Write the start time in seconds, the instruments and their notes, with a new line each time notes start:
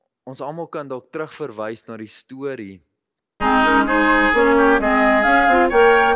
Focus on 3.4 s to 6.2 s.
3.40 bassoon G#3, clarinet C4, oboe D#4, flute G#4
3.63 clarinet C#4, flute A#4
3.86 clarinet D#4, oboe G#4, flute C5
4.33 bassoon A#3, clarinet C#4, flute C#5
4.57 oboe G4
4.79 bassoon G#3, clarinet C4, oboe G#4, flute D#5
5.22 clarinet C#4, bassoon C#4, flute F5
5.47 bassoon C4, clarinet F4
5.69 bassoon A#3, clarinet A#4, oboe C#5, flute G5